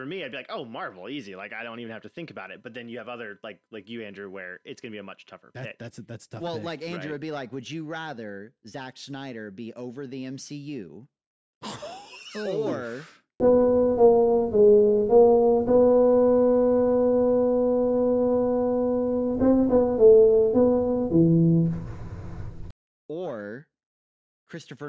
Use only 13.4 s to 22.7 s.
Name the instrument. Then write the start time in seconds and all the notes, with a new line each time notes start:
tuba
13.40 B3
13.97 A#3
14.51 G#3
15.09 A#3
15.67 B3
19.40 C4
19.69 B3
19.98 A3
20.54 B3
21.10 E3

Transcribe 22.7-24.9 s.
or Christopher